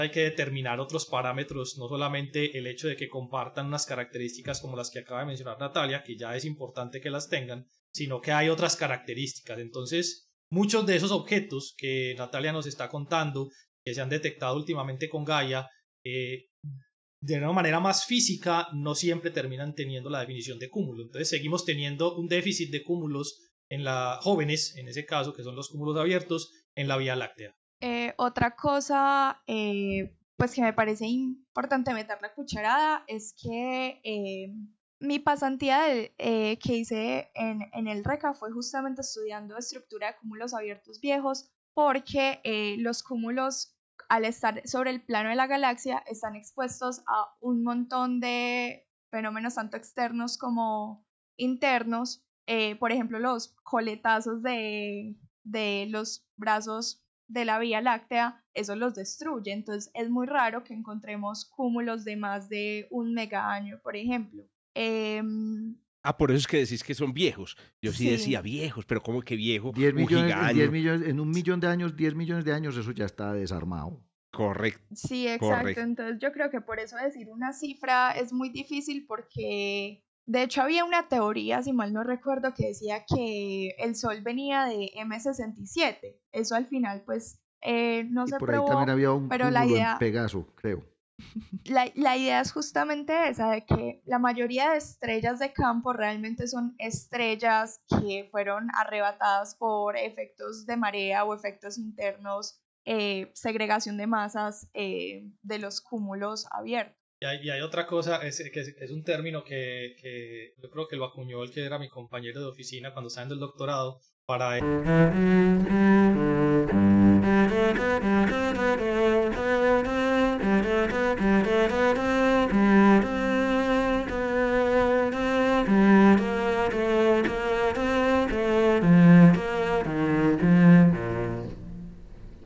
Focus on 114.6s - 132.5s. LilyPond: \new Staff \with { instrumentName = "cello" } { \time 4/4 \tempo 4 = 114 d8 e8 fis4 g4 d4 | g,4 g8 a8 b8 g8 c'8 b8 | a4 b4 c'4 g8 a8 | b8 g8 a8 b8 c'4 g4 |
c'2 b2 | c'4 g4 ais4 a4 | ais4 c'4 a4 f4 | ais4 dis4 f4 ais,4 | }